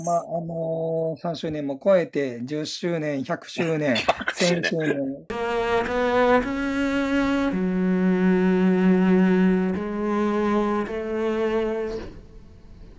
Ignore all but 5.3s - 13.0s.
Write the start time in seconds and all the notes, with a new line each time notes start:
5.30 A#3
5.87 B3
6.44 C#4
7.52 F#3
9.75 G#3
10.87 A3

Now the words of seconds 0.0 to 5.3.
このまま、あのー、3周年も超えて、10周年、100周年、1000周年、